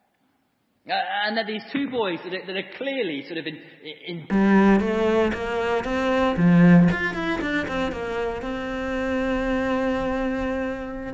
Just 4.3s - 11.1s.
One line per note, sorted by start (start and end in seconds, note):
4.30 4.80 G3
4.80 5.32 A3
5.33 5.84 A#3
5.84 6.35 C4
6.36 6.88 F3
6.91 7.14 F4
7.14 7.40 E4
7.41 7.66 D4
7.68 7.91 C4
7.91 8.41 A#3
8.41 11.13 C4